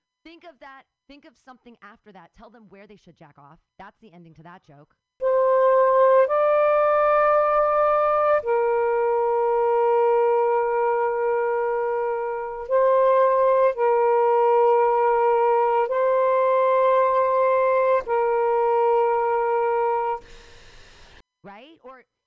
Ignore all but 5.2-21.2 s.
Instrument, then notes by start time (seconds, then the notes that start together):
saxophone
5.20 C5
6.27 D5
8.42 A#4
12.68 C5
13.75 A#4
15.89 C5
18.06 A#4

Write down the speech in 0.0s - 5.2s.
think of that. Think of something after that. Tell them where they should jack off. That's the ending to that joke,